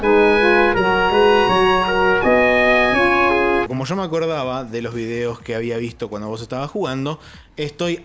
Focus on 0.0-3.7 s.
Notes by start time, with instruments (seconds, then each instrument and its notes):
0.00 tuba G#3, saxophone D#4, trumpet B4, oboe G#5
0.39 saxophone F4
0.74 tuba F#3, saxophone F#4, trumpet A#4, oboe A#5
1.10 tuba G#3, trumpet B4
1.48 tuba F#3, trumpet C#5
1.87 trumpet A#4
2.20 tuba B3, trumpet D#5, oboe G#5
2.92 tuba C#4, saxophone F4, trumpet C#5
3.30 trumpet G#4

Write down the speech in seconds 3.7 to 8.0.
como yo me acordaba de los videos que había visto cuando vos estabas jugando, estoy